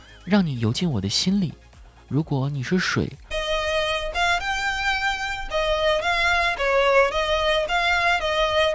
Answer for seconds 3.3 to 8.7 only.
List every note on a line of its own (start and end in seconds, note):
3.30 4.12 D#5
4.14 4.39 F5
4.39 5.48 G5
5.50 6.01 D#5
6.01 6.56 F5
6.58 7.11 C#5
7.11 7.65 D#5
7.68 8.20 F5
8.20 8.74 D#5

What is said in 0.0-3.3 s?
让你游进我的心里。如果你是水，